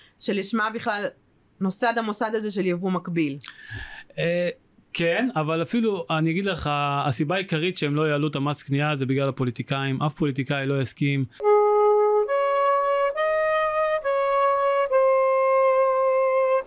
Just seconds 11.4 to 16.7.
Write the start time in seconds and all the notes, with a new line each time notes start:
11.40 G#4
12.25 C#5
13.14 D#5
14.01 C#5
14.89 C5